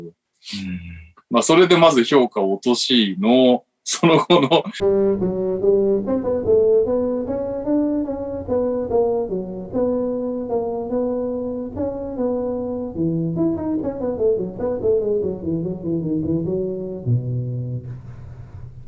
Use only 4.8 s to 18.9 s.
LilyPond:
\new Staff \with { instrumentName = "tuba" } { \time 4/4 \tempo 4 = 147 g4 fis4 g4 c'8 b8 | a4 b4 cis'4 d'4 | cis'4 b4 ais4 fis4 | b2 ais4 b4~ |
b4 cis'4 b2 | e4 e'8 dis'8 cis'8 b8 a8 fis8 | b8 a8 gis8 fis8 e8 fis8 e8 dis8 | e8 fis4. b,2 | }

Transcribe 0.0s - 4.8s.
うん。まあそれでまず評価を落としの、その後の、